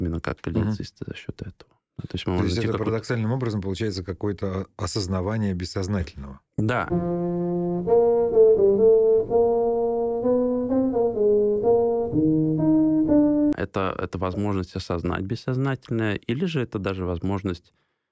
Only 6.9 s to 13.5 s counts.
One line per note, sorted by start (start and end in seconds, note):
6.90 7.83 F3
7.87 8.32 A#3
8.32 8.56 A3
8.56 8.77 G3
8.77 9.25 A3
9.30 10.22 A#3
10.22 10.69 B3
10.69 10.92 C4
10.92 11.14 A#3
11.14 11.61 G#3
11.63 12.10 A#3
12.12 12.57 D#3
12.57 13.05 D#4
13.08 13.53 D4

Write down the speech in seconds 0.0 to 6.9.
именно как клиницисты uh-huh. за счет этого. Ну, то есть, мы То есть это парадоксальным образом получается какое-то осознавание бессознательного. Да,